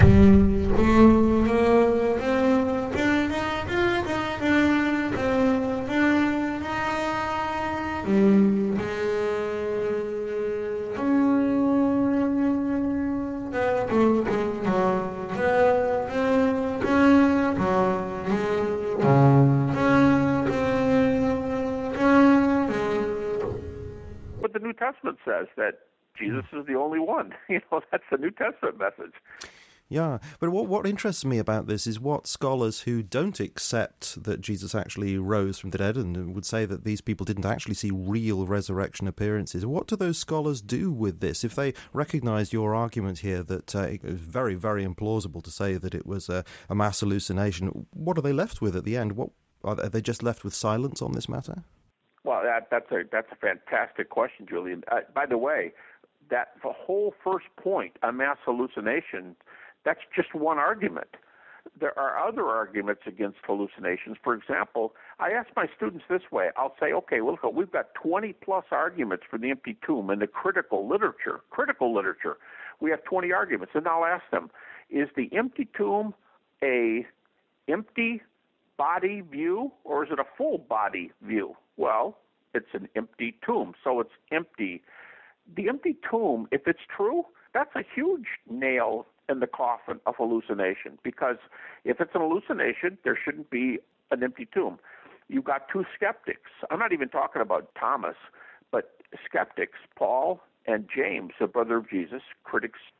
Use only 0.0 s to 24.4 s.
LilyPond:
\new Staff \with { instrumentName = "double bass" } { \time 4/4 \tempo 4 = 82 g4 a4 ais4 c'4 | d'8 dis'8 f'8 dis'8 d'4 c'4 | d'4 dis'2 g4 | gis2. cis'4~ |
cis'2~ cis'8 b8 a8 gis8 | fis4 b4 c'4 cis'4 | fis4 gis4 cis4 cis'4 | c'2 cis'4 gis4 | }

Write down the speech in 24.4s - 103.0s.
what the New Testament says that Jesus is the only one. You know, that's the New Testament message. Yeah, but what what interests me about this is what scholars who don't accept that Jesus actually rose from the dead and would say that these people didn't actually see real resurrection appearances. What do those scholars do with this? If they recognise your argument here that uh, it was very very implausible to say that it was a, a mass hallucination, what are they left with at the end? What are they just left with silence on this matter? Well, that, that's a that's a fantastic question, Julian. Uh, by the way, that the whole first point on mass hallucination that's just one argument. There are other arguments against hallucinations. For example, I ask my students this way I'll say, okay, well, look, we've got 20 plus arguments for the empty tomb in the critical literature. Critical literature. We have 20 arguments. And I'll ask them, is the empty tomb a empty body view or is it a full body view? Well, it's an empty tomb, so it's empty. The empty tomb, if it's true, that's a huge nail in the coffin of hallucination because if it's an hallucination, there shouldn't be an empty tomb. You've got two skeptics. I'm not even talking about Thomas, but skeptics, Paul and James, the brother of Jesus. Critics